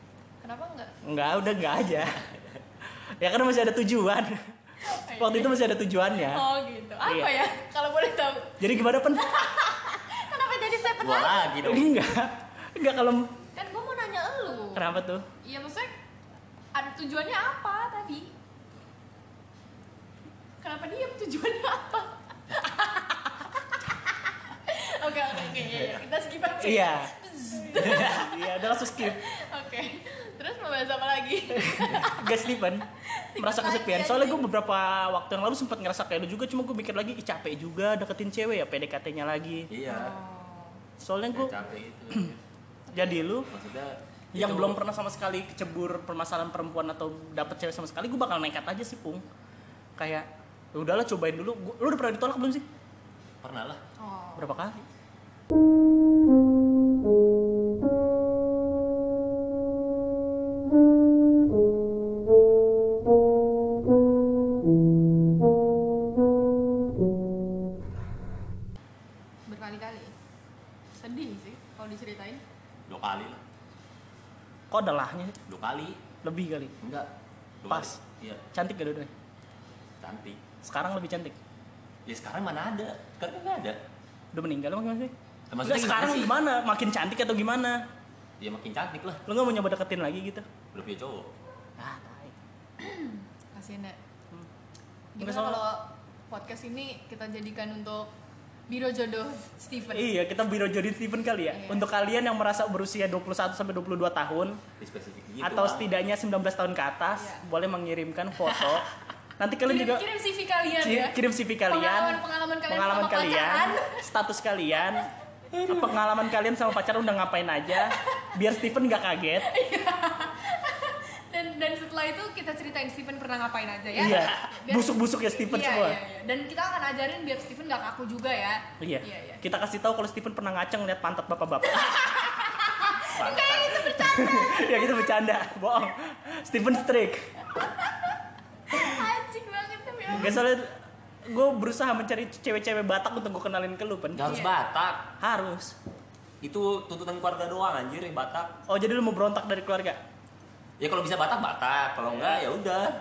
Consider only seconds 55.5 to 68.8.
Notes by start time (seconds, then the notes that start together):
55.50 D#4
56.27 C4
57.03 G#3
57.81 C#4
60.70 D4
61.51 G#3
62.26 A3
63.05 A#3
63.87 B3
64.62 E3
65.40 A#3
66.15 B3
66.98 F#3